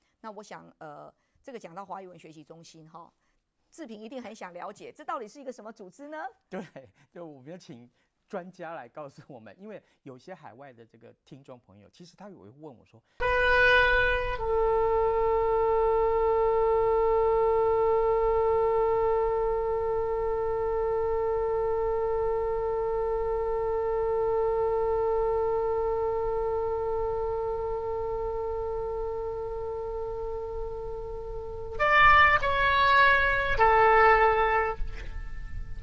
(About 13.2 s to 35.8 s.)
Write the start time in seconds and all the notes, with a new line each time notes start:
13.20 B4
14.38 A4
31.78 D5
32.41 C#5
33.58 A4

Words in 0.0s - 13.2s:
那我想呃。这个讲到华语文学习中心哈，志平一定很想了解，这到底是一个什么组织呢？对，就我们要请专家来告诉我们，因为有些海外的这个听众朋友，其实他也会问我说，